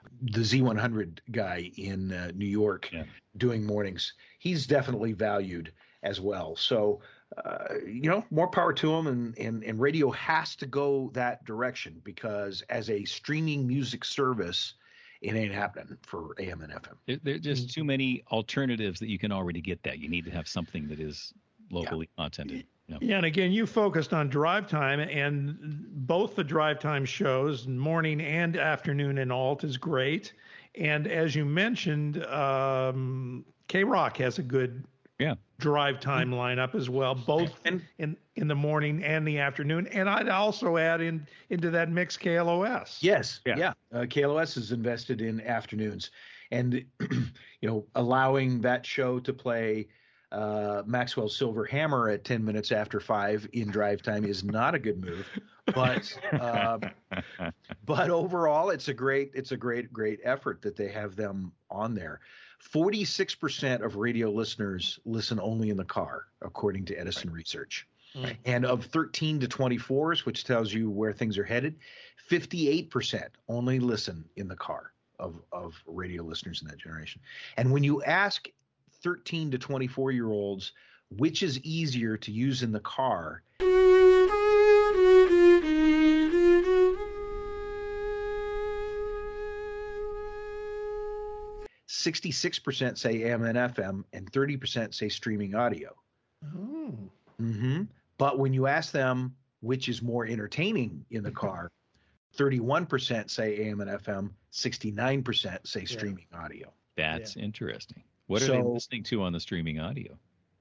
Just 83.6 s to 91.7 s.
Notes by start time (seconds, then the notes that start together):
83.60 F#4
84.28 G#4
84.93 F#4
85.28 F4
85.61 D#4
86.30 F4
86.63 F#4
86.95 G#4